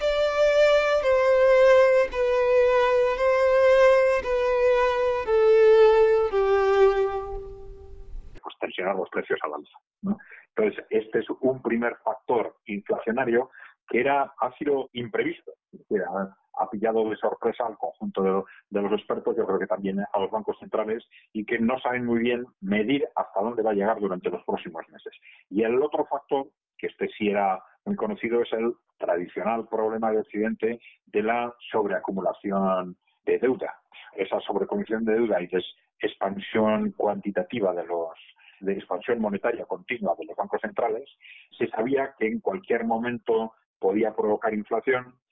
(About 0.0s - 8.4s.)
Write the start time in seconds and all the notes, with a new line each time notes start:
0.00 D5
1.02 C5
2.11 B4
3.17 C5
4.23 B4
5.25 A4
6.30 G4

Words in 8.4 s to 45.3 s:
Pues tensionar los precios al alza. Entonces, este es un primer factor inflacionario que era ha sido imprevisto. Ha, pillado de sorpresa al conjunto de, los expertos, yo creo que también a los bancos centrales, y que no saben muy bien medir hasta dónde va a llegar durante los próximos meses. Y el otro factor, que este sí era muy conocido, es el tradicional problema de Occidente de la sobreacumulación de deuda. Esa sobreacumulación de deuda y expansión cuantitativa de los de expansión monetaria continua de los bancos centrales, se sabía que en cualquier momento podía provocar inflación.